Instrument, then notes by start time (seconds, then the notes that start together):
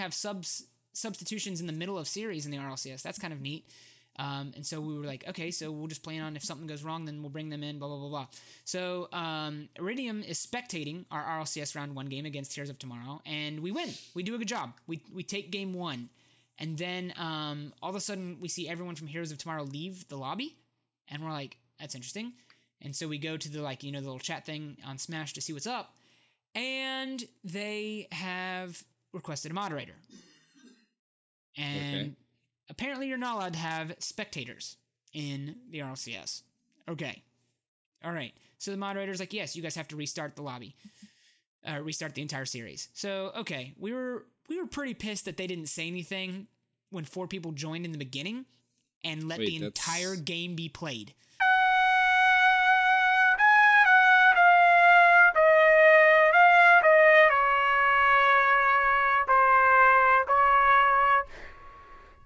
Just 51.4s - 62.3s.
trumpet
51.40 F#5
53.37 G#5
53.85 F#5
54.35 F5
55.34 D#5
56.32 F5
56.82 D#5
57.29 C#5
59.27 C5
60.27 C#5